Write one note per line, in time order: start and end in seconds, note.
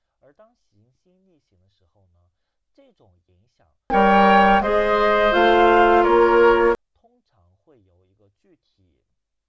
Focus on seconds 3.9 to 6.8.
3.90 4.60 G3
3.90 4.61 A#4
3.90 4.62 C#5
3.90 4.61 G5
4.60 5.32 G#3
4.60 5.31 G#4
4.60 6.02 C5
4.60 5.33 D#5
5.31 6.05 A3
5.31 6.74 F4
5.31 6.03 F5
6.02 6.75 A#3
6.02 6.74 A#4
6.02 6.74 C#5